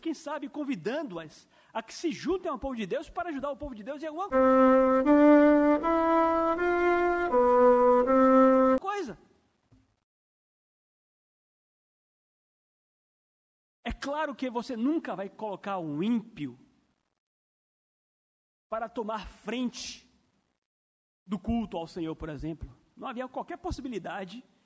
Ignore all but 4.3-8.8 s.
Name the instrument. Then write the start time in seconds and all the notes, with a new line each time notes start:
bassoon
4.31 C4
5.04 D4
5.82 E4
6.56 F4
7.30 B3
8.05 C4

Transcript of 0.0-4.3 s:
quem sabe convidando-as a que se juntem ao povo de Deus para ajudar o povo de Deus em alguma